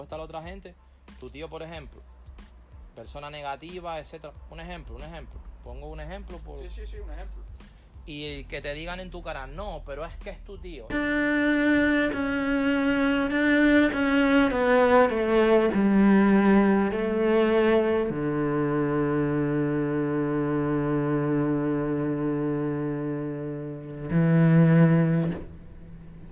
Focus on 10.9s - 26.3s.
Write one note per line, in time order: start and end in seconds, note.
10.90 12.10 D4
12.13 13.30 C#4
13.30 13.90 D4
13.92 14.51 C#4
14.51 15.09 B3
15.09 15.69 A3
15.73 16.91 G3
16.91 18.09 A3
18.09 24.09 D3
24.10 25.30 E3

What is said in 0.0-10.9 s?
está la otra gente, tu tío, por ejemplo, persona negativa, etcétera. Un ejemplo, un ejemplo. Pongo un ejemplo por... Sí, sí, sí, un ejemplo. Y que te digan en tu cara, no, pero es que es tu tío.